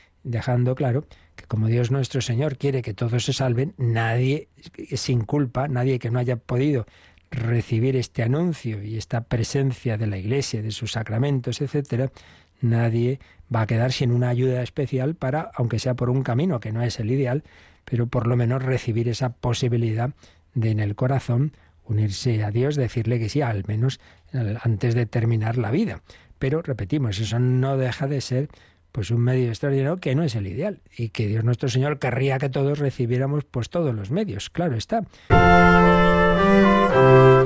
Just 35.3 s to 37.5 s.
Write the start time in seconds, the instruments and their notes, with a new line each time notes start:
35.30 double bass F3, trombone A4, viola C5, clarinet F5
35.82 clarinet D5
36.36 double bass G3, trombone G4, viola B4
36.63 trombone F4
36.89 double bass C3, trombone E4, viola G4, clarinet C5